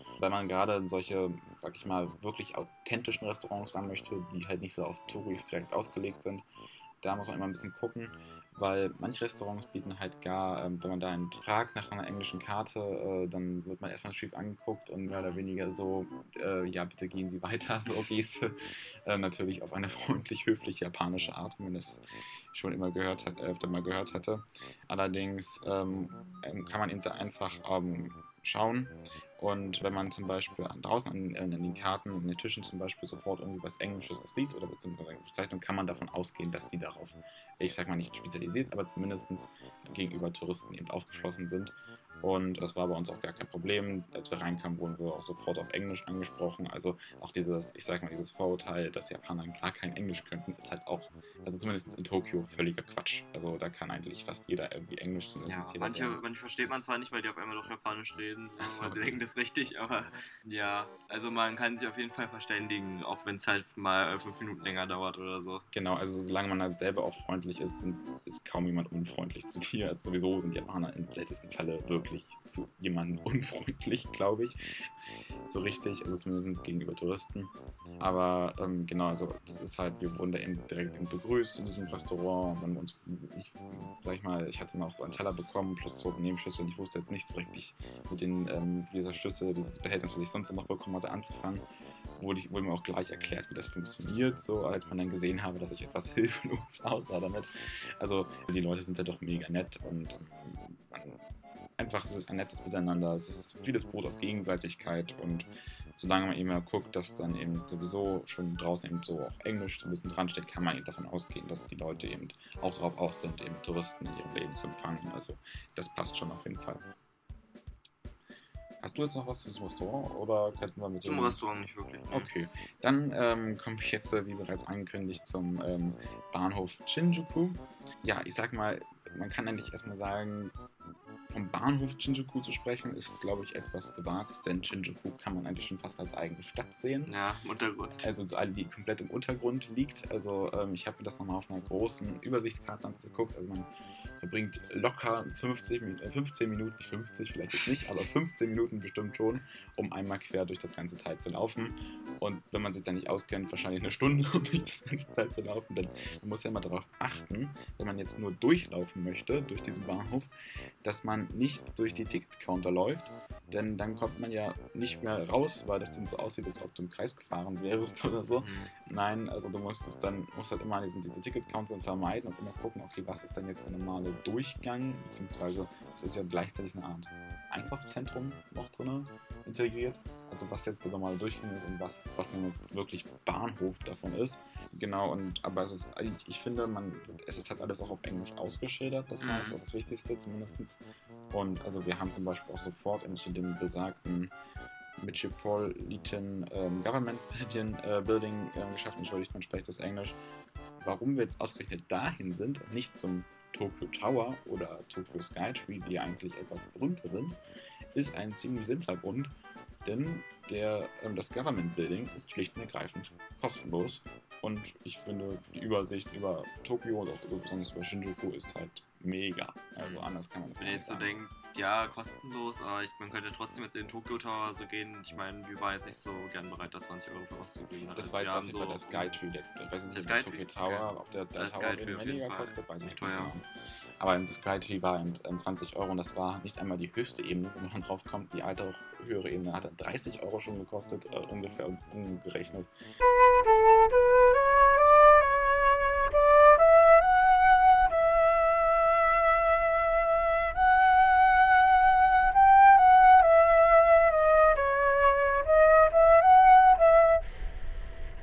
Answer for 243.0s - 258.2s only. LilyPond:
\new Staff \with { instrumentName = "flute" } { \time 4/4 \tempo 4 = 135 b'4 a'4 b'4 cis''4 | d''4 cis''2 d''4 | e''4 fis''2 e''4~ | e''1~ |
e''4 fis''2.~ | fis''4 g''4 fis''4 e''4~ | e''4 dis''4 cis''2 | dis''4 e''8. fis''4~ fis''16 e''4 | }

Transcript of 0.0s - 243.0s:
weil man gerade in solche, sag ich mal, wirklich authentischen Restaurants ran möchte, die halt nicht so auf Touris direkt ausgelegt sind. Da muss man immer ein bisschen gucken weil manche Restaurants bieten halt gar, ähm, wenn man da einen fragt nach einer englischen Karte, äh, dann wird man erstmal schief angeguckt und mehr oder weniger so, äh, ja, bitte gehen Sie weiter, so Geste. Äh, natürlich auf eine freundlich, höflich japanische Art, wie man das schon immer gehört hat, öfter mal gehört hatte. Allerdings ähm kann man eben da einfach ähm, schauen. Und wenn man zum Beispiel draußen an, an, den Karten, an den Tischen zum Beispiel sofort irgendwie was Englisches sieht oder beziehungsweise eine Bezeichnung, kann man davon ausgehen, dass die darauf, ich sag mal nicht spezialisiert, aber zumindest gegenüber Touristen eben aufgeschlossen sind und das war bei uns auch gar kein Problem. Als wir reinkamen, wurden wir auch sofort auf Englisch angesprochen. Also auch dieses, ich sag mal, dieses Vorurteil, dass Japaner gar kein Englisch könnten, ist halt auch, also zumindest in Tokio, völliger Quatsch. Also da kann eigentlich fast jeder irgendwie Englisch zumindest. Ja, manche, manche versteht man zwar nicht, weil die auf einmal doch Japanisch reden, so, weil sie denken das ist richtig, aber ja, also man kann sich auf jeden Fall verständigen, auch wenn es halt mal fünf Minuten länger dauert oder so. Genau, also solange man halt selber auch freundlich ist, ist kaum jemand unfreundlich zu dir. Also sowieso sind Japaner im seltensten Falle wirklich wirklich zu jemandem unfreundlich, glaube ich. So richtig, also zumindest gegenüber Touristen. Aber ähm, genau, also das ist halt, wir wurden da eben direkt begrüßt in diesem Restaurant. Und uns, ich, sag ich mal, ich hatte noch so einen Teller bekommen, plus so Nebenschüssel und ich wusste jetzt nicht so richtig mit den, ähm, dieser Schüssel, dieses Behältnis, was ich sonst noch bekommen hatte, anzufangen wurde, ich, wurde mir auch gleich erklärt, wie das funktioniert, so als man dann gesehen habe, dass ich etwas hilflos aussah damit. Also die Leute sind ja doch mega nett und einfach es ist ein nettes Miteinander, es ist vieles Brot auf Gegenseitigkeit und solange man eben mal guckt, dass dann eben sowieso schon draußen eben so auch Englisch ein bisschen dran steht, kann man eben davon ausgehen, dass die Leute eben auch darauf aus sind, eben Touristen in ihrem Leben zu empfangen. Also das passt schon auf jeden Fall. Hast du jetzt noch was zum Restaurant oder könnten wir mit Zum Restaurant nicht wirklich. Okay, dann ähm, komme ich jetzt, äh, wie bereits angekündigt, zum ähm, Bahnhof Shinjuku. Ja, ich sag mal, man kann eigentlich erstmal sagen, vom Bahnhof Shinjuku zu sprechen, ist, glaube ich, etwas gewagt, denn Shinjuku kann man eigentlich schon fast als eigene Stadt sehen. Ja, im Untergrund. Also so alle, die komplett im Untergrund liegt. Also ähm, ich habe mir das nochmal auf einer großen Übersichtskarte angeguckt. Also man verbringt locker 50, Min- äh, 15 Minuten, nicht 50 vielleicht jetzt nicht, aber 15 Minuten bestimmt schon, um einmal quer durch das ganze Teil zu laufen. Und wenn man sich da nicht auskennt, wahrscheinlich eine Stunde, um durch das ganze Teil zu laufen. Denn man muss ja immer darauf achten, wenn man jetzt nur durchlaufen möchte, durch diesen Bahnhof, dass man nicht durch die Ticketcounter läuft, denn dann kommt man ja nicht mehr raus, weil das dann so aussieht, als ob du im Kreis gefahren wärst oder so. Mhm. Nein, also du musst es dann, musst halt immer diesen, diese Ticket-Counter vermeiden und immer gucken, okay, was ist denn jetzt der normale Durchgang, beziehungsweise es ist ja gleichzeitig eine Art Einkaufszentrum noch drin integriert. Also was jetzt der normale Durchgang ist und was, was nun wirklich Bahnhof davon ist. Genau, und aber es ist, ich, ich finde, man, es ist halt alles auch auf Englisch ausgeschildert, das war Mhm. das Wichtigste zumindest. Und also wir haben zum Beispiel auch sofort in zu dem besagten Metropolitan ähm, Government Building, äh, Building äh, geschafft, entschuldigt mein schlechtes Englisch. Warum wir jetzt ausgerechnet dahin sind und nicht zum Tokyo Tower oder Tokyo Skytree, die eigentlich etwas berühmter sind, ist ein ziemlich simpler Grund, denn der, ähm, das Government Building ist schlicht und ergreifend kostenlos und ich finde, die Übersicht über Tokio und auch besonders über Shinjuku ist halt mega. Also anders kann man das Wenn nicht jetzt so sagen. denkt, ja, kostenlos, aber ich, man könnte trotzdem jetzt in den Tokyo Tower so gehen. Ich meine, wir waren jetzt nicht so gern bereit, da 20 Euro für was zu geben. Das Also war jetzt auf jeden Fall der Skytree. Der, ich weiß nicht, Der ob der Skytree, Tokyo Tower, ob der, der Der Tower weniger kostet, weiß ich Nicht teuer. genau. Aber das Skytree war ähm, 20 Euro und das war nicht einmal die höchste Ebene, wo man drauf kommt. Die alte, auch höhere Ebene hat dann 30 Euro schon gekostet, äh, ungefähr umgerechnet.